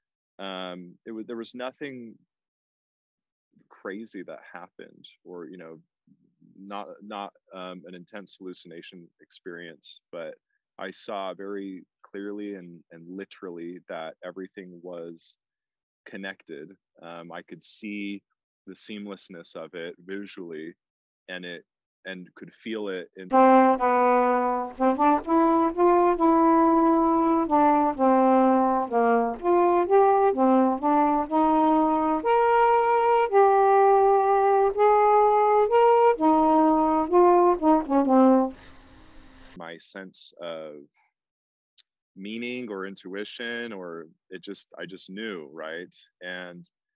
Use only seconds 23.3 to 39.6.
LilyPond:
\new Staff \with { instrumentName = "saxophone" } { \time 4/4 \tempo 4 = 126 c'4 b2 c'8 d'8 | e'4 f'4 e'2~ | e'8. d'4 c'2 ais16~ | ais8. f'4 g'4 c'4 d'16~ |
d'8. dis'2 ais'4~ ais'16~ | ais'4 g'2. | gis'2 ais'4 dis'4~ | dis'4 f'4 dis'8 cis'8 c'4 | }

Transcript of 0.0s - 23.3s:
um, it was there was nothing crazy that happened, or you know, not not um, an intense hallucination experience, but I saw very clearly and, and literally that everything was connected. Um, I could see the seamlessness of it visually and it and could feel it in